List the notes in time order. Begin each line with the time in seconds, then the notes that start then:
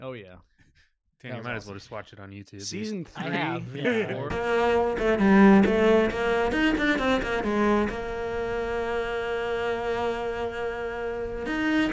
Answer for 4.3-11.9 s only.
4.30 A#3
4.99 A3
5.18 G3
5.65 A3
6.10 A#3
6.52 D#4
6.77 D4
6.98 C4
7.22 A#3
7.43 G#3
7.89 A#3
11.46 D#4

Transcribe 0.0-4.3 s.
Oh yeah. Tan, you was might as well just watch it on YouTube. Season three, I have, yeah, four.